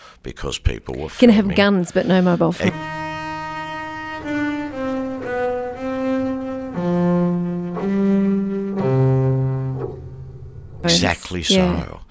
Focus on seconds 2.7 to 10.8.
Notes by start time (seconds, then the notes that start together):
2.70 D#4
4.23 D4
4.71 C4
5.24 B3
5.75 C4
6.74 F3
7.79 G3
8.80 C3